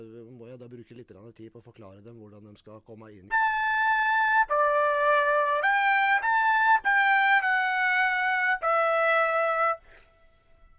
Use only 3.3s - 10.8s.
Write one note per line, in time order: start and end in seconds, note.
3.30 4.48 A5
4.49 5.62 D5
5.62 6.21 G5
6.22 6.81 A5
6.83 7.42 G5
7.42 8.59 F#5
8.61 9.79 E5